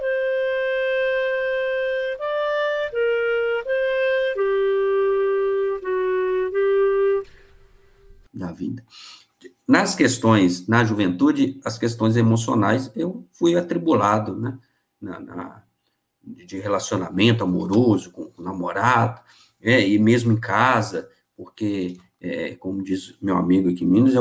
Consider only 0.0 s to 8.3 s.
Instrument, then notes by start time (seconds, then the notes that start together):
clarinet
0.00 C5
2.18 D5
2.91 A#4
3.64 C5
4.35 G4
5.81 F#4
6.51 G4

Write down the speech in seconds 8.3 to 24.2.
da vida. Nas questões, na juventude, as questões emocionais, eu fui atribulado, né? Na, na de relacionamento amoroso com, o namorado, é, e mesmo em casa, porque, é, como diz meu amigo aqui em Minas, é